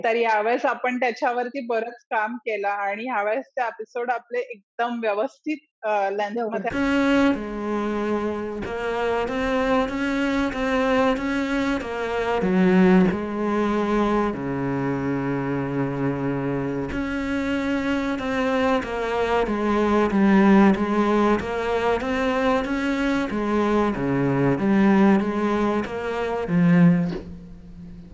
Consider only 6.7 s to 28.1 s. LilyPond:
\new Staff \with { instrumentName = "cello" } { \time 4/4 \tempo 4 = 94 cis'4 gis2 ais4 | c'4 cis'4 c'4 cis'4 | ais4 fis4 gis2 | cis1 |
cis'2 c'4 ais4 | gis4 g4 gis4 ais4 | c'4 cis'4 gis4 cis4 | g4 gis4 ais4 f4 | }